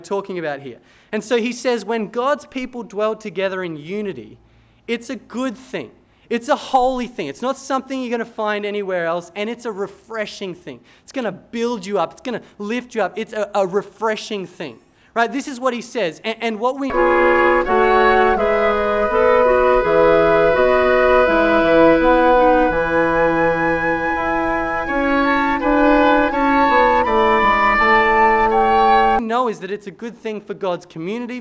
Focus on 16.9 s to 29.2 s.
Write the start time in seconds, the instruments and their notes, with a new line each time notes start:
16.90 bassoon B3, clarinet F4, oboe G#4, flute C#5
17.64 bassoon A3, clarinet F#4, oboe C#5, flute F#5
18.35 bassoon G#3, clarinet G#4, oboe B4, flute E5
18.75 flute D#5
19.09 bassoon B3, clarinet A4
19.45 clarinet F#4
19.81 bassoon E3, clarinet G#4, flute E5
20.52 bassoon B3, clarinet F#4, flute D#5
21.25 bassoon G#3, clarinet E4, flute E5
21.62 bassoon E3
21.98 bassoon B3, flute F#5
22.35 clarinet D#4
22.69 bassoon E3, clarinet E4, flute G#5
24.15 bassoon E4
24.87 bassoon C#4, oboe C#5
25.23 flute A5
25.60 bassoon D4, oboe B4, flute G#5
26.31 bassoon C#4, oboe C#5, flute A5
26.68 bassoon B3
27.03 bassoon A3, oboe D5, flute B5
27.41 bassoon G#3
27.78 bassoon A3, flute A5
28.50 oboe C#5, flute G5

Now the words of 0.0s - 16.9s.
talking about here. And so he says, when God's people dwell together in unity, it's a good thing. It's a holy thing. It's not something you're going to find anywhere else, and it's a refreshing thing. It's going to build you up, it's going to lift you up. It's a, a refreshing thing. Right? This is what he says. And, and what we